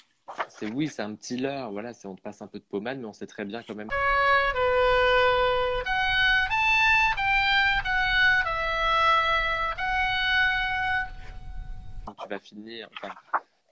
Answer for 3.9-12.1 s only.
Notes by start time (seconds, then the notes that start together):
3.90 C#5
4.53 B4
5.85 F#5
6.49 A5
7.16 G5
7.84 F#5
8.45 E5
9.77 F#5